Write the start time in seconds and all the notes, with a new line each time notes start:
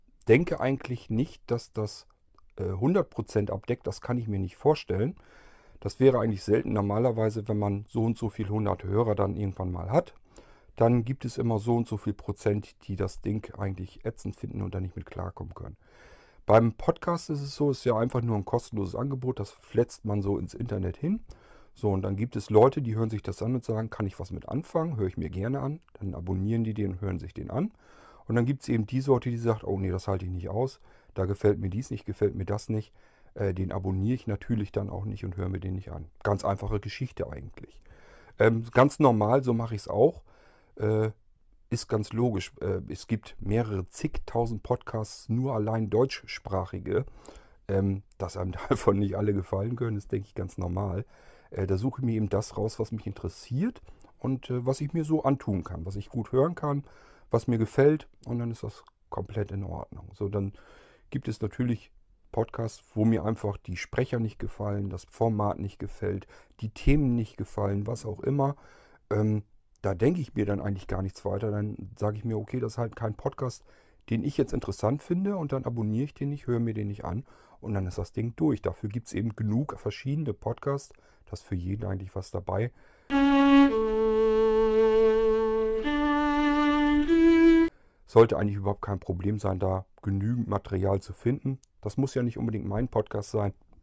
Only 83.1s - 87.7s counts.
83.10 C#4
83.69 A3
85.84 D4
87.07 E4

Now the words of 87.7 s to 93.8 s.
Sollte eigentlich überhaupt kein Problem sein, da genügend Material zu finden. Das muss ja nicht unbedingt mein Podcast sein,